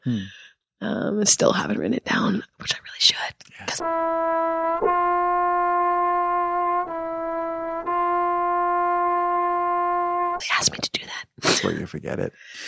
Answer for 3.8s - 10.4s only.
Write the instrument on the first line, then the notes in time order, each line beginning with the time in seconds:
trombone
3.80 E4
4.84 F4
6.86 E4
7.85 F4